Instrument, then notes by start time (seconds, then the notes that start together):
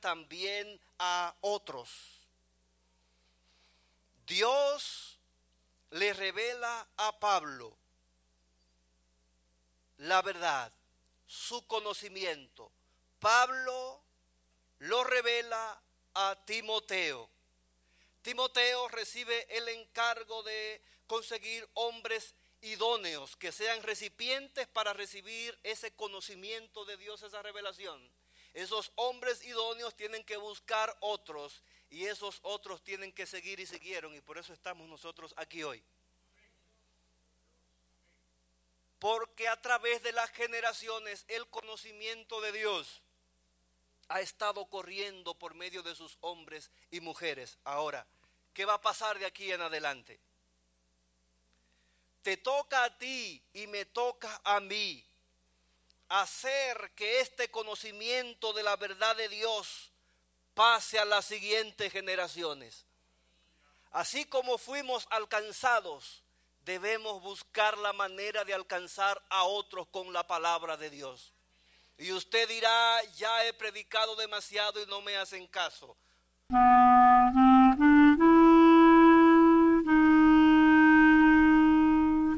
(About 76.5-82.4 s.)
clarinet
76.50 B3
77.31 C4
77.77 D4
78.16 E4
79.83 D#4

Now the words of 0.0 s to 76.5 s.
también a otros. Dios le revela a Pablo la verdad, su conocimiento. Pablo lo revela a Timoteo. Timoteo recibe el encargo de conseguir hombres idóneos, que sean recipientes para recibir ese conocimiento de Dios, esa revelación. Esos hombres idóneos tienen que buscar otros y esos otros tienen que seguir y siguieron y por eso estamos nosotros aquí hoy. Porque a través de las generaciones el conocimiento de Dios ha estado corriendo por medio de sus hombres y mujeres. Ahora, ¿qué va a pasar de aquí en adelante? Te toca a ti y me toca a mí hacer que este conocimiento de la verdad de Dios pase a las siguientes generaciones. Así como fuimos alcanzados, debemos buscar la manera de alcanzar a otros con la palabra de Dios. Y usted dirá, ya he predicado demasiado y no me hacen caso.